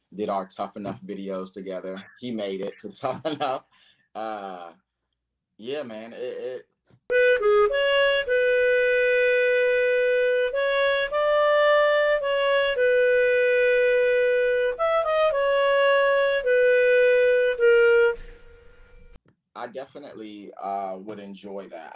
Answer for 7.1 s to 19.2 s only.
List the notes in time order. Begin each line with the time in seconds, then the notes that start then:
7.10 B4
7.39 G#4
7.69 C#5
8.27 B4
10.52 C#5
11.10 D5
12.20 C#5
12.76 B4
14.78 E5
15.04 D#5
15.32 C#5
16.43 B4
17.57 A#4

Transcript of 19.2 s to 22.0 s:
I definitely uh, would enjoy that.